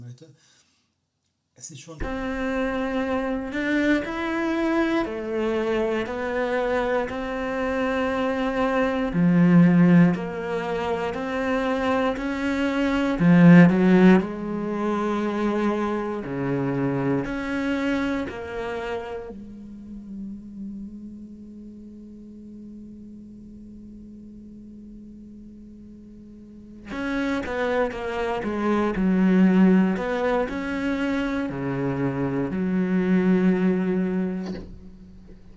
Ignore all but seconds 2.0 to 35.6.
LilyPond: \new Staff \with { instrumentName = "cello" } { \time 4/4 \tempo 4 = 59 c'4. d'8 e'4 a4 | b4 c'2 f4 | ais4 c'4 cis'4 f8 fis8 | gis2 cis4 cis'4 |
ais4 gis2.~ | gis1~ | gis8 cis'8 b8 ais8 gis8 fis4 b8 | cis'4 cis4 fis2 | }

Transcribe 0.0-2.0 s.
möchte, es ist schon